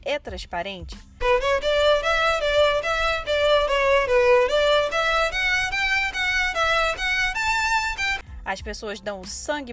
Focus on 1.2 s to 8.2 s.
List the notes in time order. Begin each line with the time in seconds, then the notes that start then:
1.21 B4
1.40 C#5
1.62 D5
2.02 E5
2.40 D5
2.83 E5
3.26 D5
3.67 C#5
4.07 B4
4.48 D5
4.91 E5
5.31 F#5
5.71 G5
6.13 F#5
6.54 E5
6.97 F#5
7.34 A5
7.97 G5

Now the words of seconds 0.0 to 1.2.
é transparente,